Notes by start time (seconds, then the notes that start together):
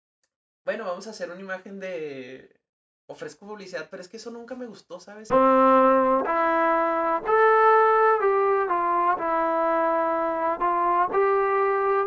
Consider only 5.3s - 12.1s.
5.30 C4
6.25 E4
7.27 A4
8.20 G4
8.69 F4
9.18 E4
10.60 F4
11.12 G4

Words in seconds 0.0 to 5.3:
bueno, vamos a hacer una imagen de, ofrezco publicidad, pero es que eso nunca me gustó, ¿sabes?